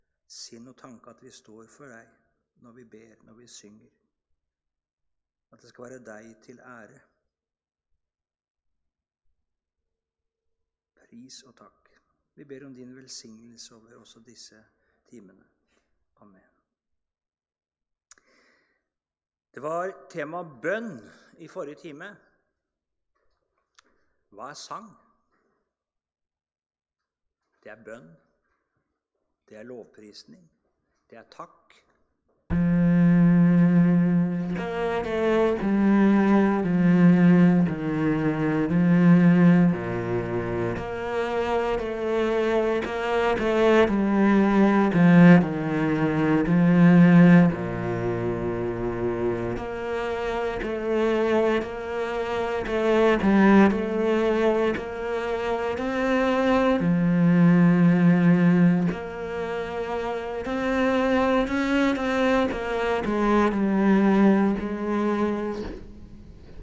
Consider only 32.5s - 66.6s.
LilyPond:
\new Staff \with { instrumentName = "cello" } { \time 4/4 \tempo 4 = 58 f2 ais8 a8 g4 | f4 dis4 f4 ais,4 | ais4 a4 ais8 a8 g4 | f8 dis4 f4 ais,4.~ |
ais,8 ais4 a4 ais4 a8 | g8 a4 ais4 c'4 f8~ | f4. ais4. c'4 | cis'8 c'8 ais8 gis8 g4 gis4 | }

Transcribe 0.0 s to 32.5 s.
sinn og tanke at vi står for deg når vi ber, når vi synger. At det skal være deg til ære. Pris og takk. Vi ber om din velsignelse over også disse timene. Amen. Det var tema bønn i forrige time. Hva er sang? Det er bønn. Det er lovprisning. Det er takk